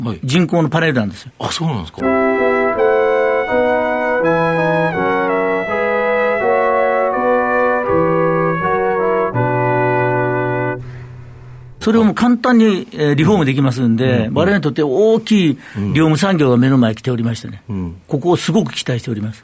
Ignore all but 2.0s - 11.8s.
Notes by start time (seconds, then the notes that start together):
2.00 C4 E4 G4 E5
2.37 B3
2.75 A3 C5 F#5
3.46 B3 D#4 B4
4.20 E3 E4 G#5
4.56 D#4
4.92 F#3 C#4 A#4 F#5
5.28 E5
5.66 G#3 G#4 B4
6.39 A#3 F#4 C#5
7.12 B3 B4 D5
7.83 E3 G4 C#5
8.59 F#3 F#4 A#4
8.98 E4
9.33 B2 D4 F#4 B4